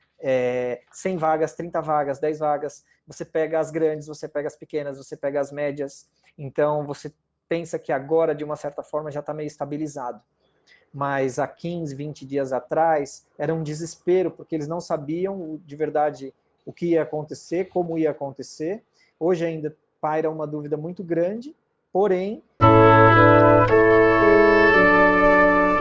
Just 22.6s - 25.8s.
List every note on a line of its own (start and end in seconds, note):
22.60 23.64 A2
22.60 23.14 C#4
22.60 23.68 E4
22.60 23.14 A4
23.14 23.67 D4
23.14 23.67 B4
23.67 24.19 A3
23.67 24.72 E4
23.67 25.80 A4
23.67 24.73 C#5
24.19 24.72 G#3
24.72 25.79 F#3
24.72 25.79 D4
24.72 25.80 D5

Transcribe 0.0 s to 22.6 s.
É, 100 vagas, 30 vagas, 10 vagas. Você pega as grandes, você pega as pequenas, você pega as médias. Então você pensa que agora, de uma certa forma, já está meio estabilizado mas há 15, 20 dias atrás era um desespero, porque eles não sabiam de verdade o que ia acontecer, como ia acontecer. Hoje ainda paira uma dúvida muito grande, porém,